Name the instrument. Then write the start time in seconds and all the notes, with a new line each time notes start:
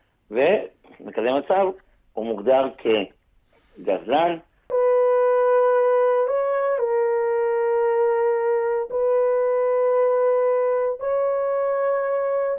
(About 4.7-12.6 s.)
horn
4.70 B4
6.27 C#5
6.78 A#4
8.90 B4
11.00 C#5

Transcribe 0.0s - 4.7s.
ובכזה מצב הוא מוגדר כגזלן,